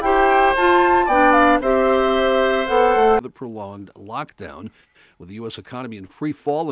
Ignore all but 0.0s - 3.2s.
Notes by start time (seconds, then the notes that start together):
0.00 E4 G4 C5 G5
0.56 F4 A5
1.05 B3 D4 D5 G5
1.32 F5
1.61 C4 G4 C5 E5
2.67 B3 A4 F#5
2.95 A3